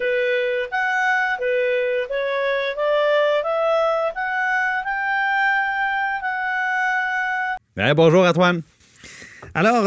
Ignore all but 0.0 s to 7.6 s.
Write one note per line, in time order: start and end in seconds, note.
0.00 0.69 B4
0.71 1.38 F#5
1.38 2.07 B4
2.09 2.76 C#5
2.76 3.43 D5
3.43 4.12 E5
4.14 4.83 F#5
4.84 6.21 G5
6.21 7.57 F#5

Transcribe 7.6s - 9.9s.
Ben, bonjour Antoine. Alors,